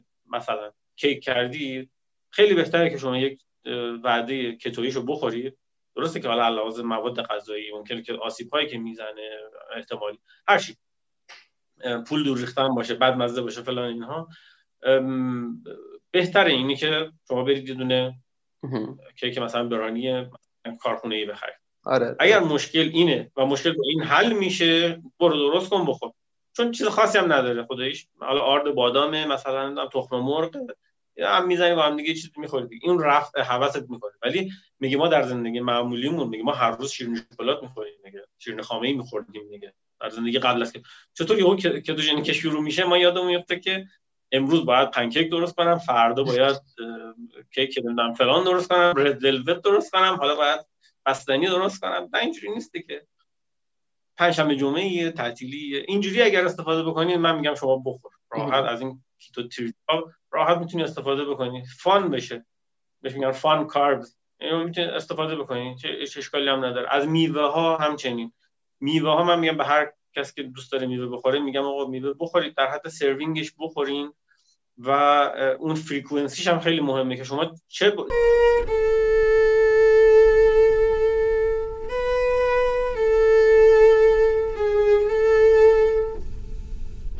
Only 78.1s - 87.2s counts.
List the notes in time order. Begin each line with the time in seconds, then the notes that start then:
78.10 A#4
78.67 A4
81.88 B4
82.95 A4
84.56 G#4
85.08 A4